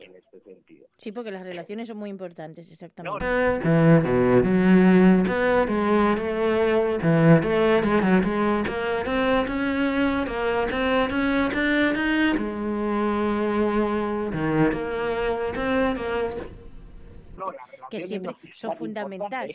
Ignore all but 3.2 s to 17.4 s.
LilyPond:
\new Staff \with { instrumentName = "cello" } { \time 4/4 \tempo 4 = 146 b4 e4 b,4 fis4~ | fis4 b4 gis4~ gis16 a8.~ | a4~ a16 e4 a4 gis8 fis16~ | fis16 gis4 ais4 c'4 cis'8.~ |
cis'4~ cis'16 ais4 c'4 cis'8.~ | cis'16 d'4 dis'4 gis4.~ gis16~ | gis2. dis4 | ais2 c'4 ais4 | }